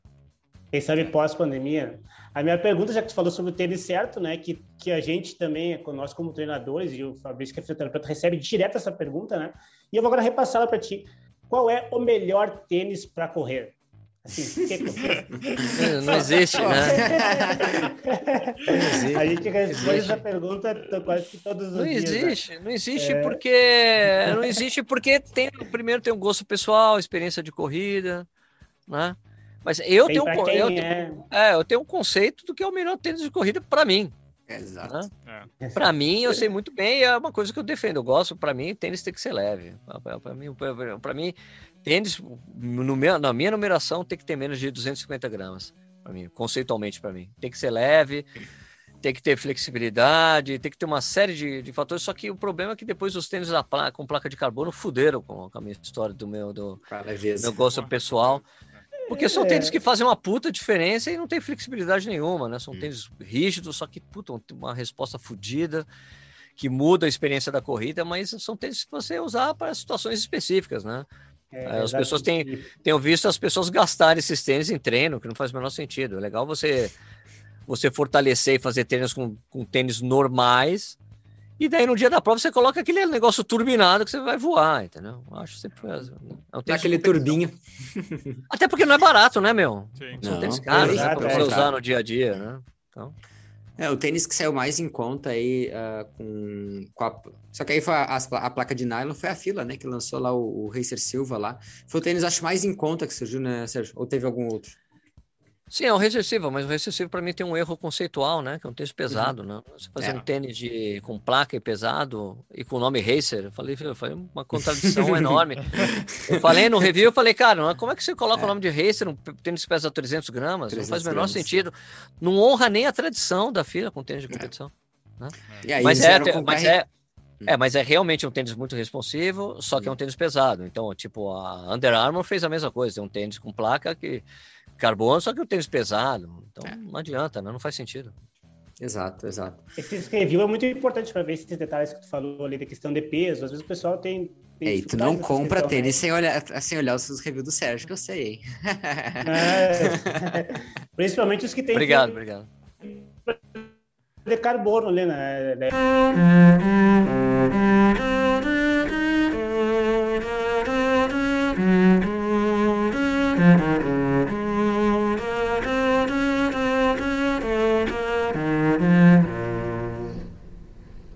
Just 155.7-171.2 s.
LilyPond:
\new Staff \with { instrumentName = "cello" } { \time 4/4 \tempo 4 = 133 c'4 f4 g4 c4 | g4 c'4 d'4 dis'4 | a2 ais4 c'4 | cis'4 fis4 gis2 |
cis'4 f8 dis8 cis4 gis4~ | gis4 ais4 c'4 cis'4 | c'4 cis'4 a4 ais4 | dis4 f4 ais,2 | }